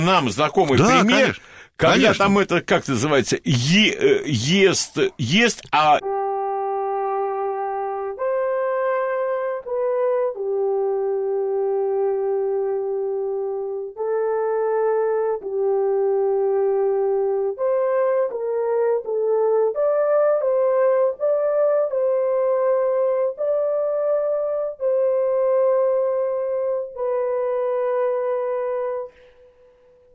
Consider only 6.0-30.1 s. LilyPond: \new Staff \with { instrumentName = "horn" } { \time 4/4 \tempo 4 = 83 g'2. c''4~ | c''4 b'4 g'2~ | g'2. a'4~ | a'4 g'2. |
c''4 ais'4 a'4 d''4 | c''4 d''4 c''2 | d''2 c''2~ | c''4 b'2. | }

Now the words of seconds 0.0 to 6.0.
нам знакомый Да, пример. конечно. Когда Конечно. там это, как называется, е- э, ест, ест, а